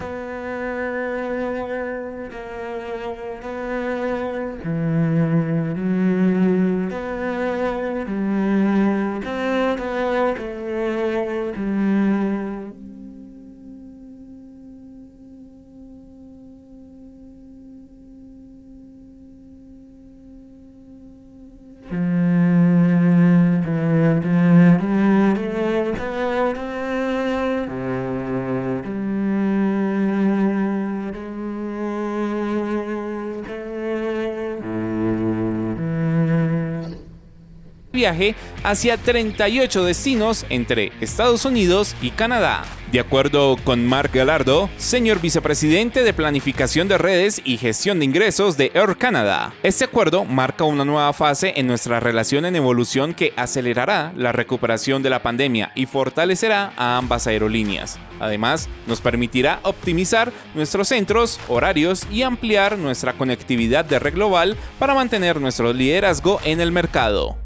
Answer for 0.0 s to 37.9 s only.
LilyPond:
\new Staff \with { instrumentName = "cello" } { \time 4/4 \tempo 4 = 52 b2 ais4 b4 | e4 fis4 b4 g4 | c'8 b8 a4 g4 c'4~ | c'1~ |
c'2. f4~ | f8 e8 f8 g8 a8 b8 c'4 | c4 g2 gis4~ | gis4 a4 a,4 e4 | }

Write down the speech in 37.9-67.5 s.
viaje hacia 38 destinos entre Estados Unidos y Canadá. De acuerdo con Mark Galardo, señor vicepresidente de Planificación de Redes y Gestión de Ingresos de Air Canada, este acuerdo marca una nueva fase en nuestra relación en evolución que acelerará la recuperación de la pandemia y fortalecerá a ambas aerolíneas. Además, nos permitirá optimizar nuestros centros, horarios y ampliar nuestra conectividad de red global para mantener nuestro liderazgo en el mercado.